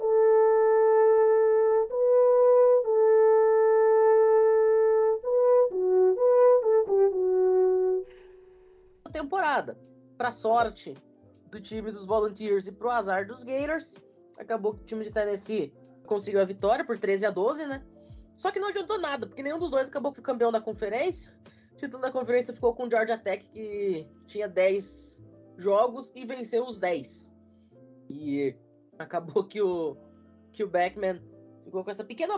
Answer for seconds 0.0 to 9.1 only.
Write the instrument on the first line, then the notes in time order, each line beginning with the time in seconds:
horn
0.00 A4
1.90 B4
2.84 A4
5.23 B4
5.70 F#4
6.16 B4
6.62 A4
6.87 G4
7.11 F#4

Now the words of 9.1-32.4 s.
a temporada. Para sorte do time dos Volunteers e pro azar dos Gators, acabou que o time de Tennessee conseguiu a vitória por 13 a 12, né? Só que não adiantou nada, porque nenhum dos dois acabou campeão da conferência. O título da conferência ficou com o Georgia Tech, que tinha 10 jogos e venceu os 10. E acabou que o, que o Beckman ficou com essa pequena